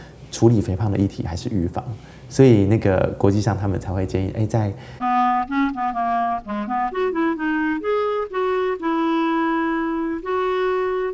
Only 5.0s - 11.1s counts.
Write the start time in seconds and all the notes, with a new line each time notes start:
5.00 B3
5.47 C#4
5.73 B3
5.93 A#3
6.45 G#3
6.67 B3
6.91 F#4
7.12 E4
7.35 D#4
7.80 G#4
8.30 F#4
8.79 E4
10.22 F#4